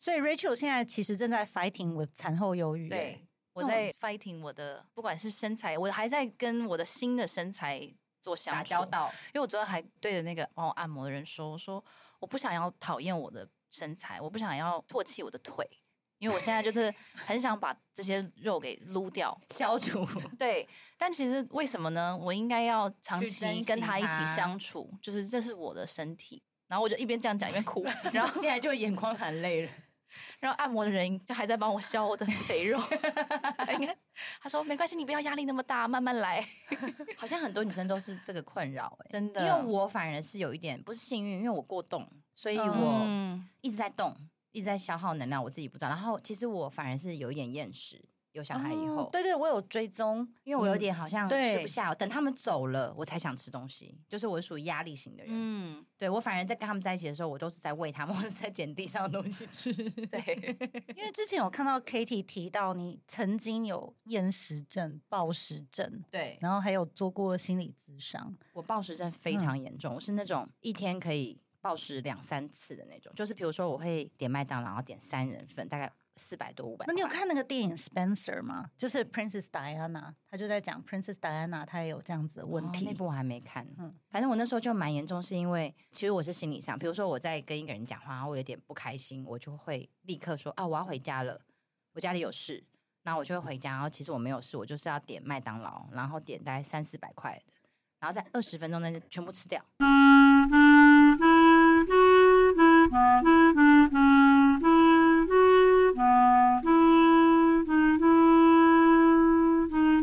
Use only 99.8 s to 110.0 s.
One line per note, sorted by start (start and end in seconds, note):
99.80 100.48 C#4
100.49 101.17 D4
101.18 101.86 E4
101.86 102.54 F#4
102.54 102.88 E4
102.89 103.22 B3
103.22 103.53 E4
103.53 103.87 D4
103.90 104.59 C#4
104.60 105.26 E4
105.26 105.93 F#4
105.93 106.62 B3
106.62 107.64 E4
107.64 107.98 D#4
107.98 109.68 E4
109.68 110.02 D#4